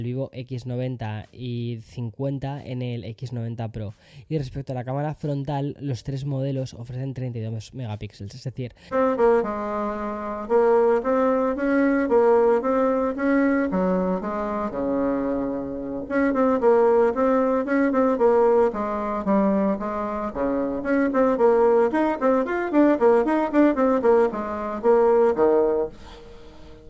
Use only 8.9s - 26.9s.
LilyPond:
\new Staff \with { instrumentName = "bassoon" } { \time 4/4 \tempo 4 = 113 c'8 ais8 gis2 ais4 | c'4 cis'4 ais4 c'4 | cis'4 fis4 gis4 cis4~ | cis4. cis'8 c'8 ais4 c'8~ |
c'8 cis'8 c'8 ais4 gis4 g8~ | g8 gis4 cis4 cis'8 c'8 ais8~ | ais8 dis'8 c'8 f'8 d'8 ais8 dis'8 d'8 | c'8 ais8 gis4 ais4 dis4 | }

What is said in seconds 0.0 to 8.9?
Vivo X90 y 50 en el X90 Pro. Y respecto a la cámara frontal, los tres modelos ofrecen 32 megapíxeles, es decir,